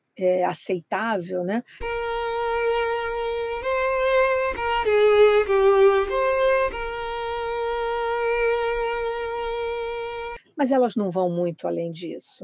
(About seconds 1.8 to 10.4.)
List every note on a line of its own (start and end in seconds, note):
1.81 3.62 A#4
3.62 4.54 C5
4.56 4.85 A#4
4.85 5.46 G#4
5.47 6.08 G4
6.09 6.71 C5
6.71 10.37 A#4